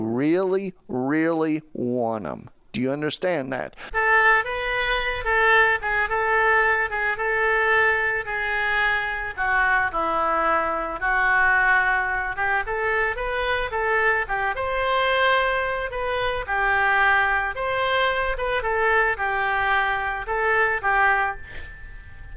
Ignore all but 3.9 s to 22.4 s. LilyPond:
\new Staff \with { instrumentName = "oboe" } { \time 4/4 \tempo 4 = 110 a'4 b'4. a'4 gis'8 | a'4. gis'8 a'2 | gis'2 fis'4 e'4~ | e'4 fis'2~ fis'8 g'8 |
a'4 b'4 a'4 g'8 c''8~ | c''2 b'4 g'4~ | g'4 c''4. b'8 a'4 | g'2 a'4 g'4 | }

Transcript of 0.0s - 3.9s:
really, really want them. Do you understand that?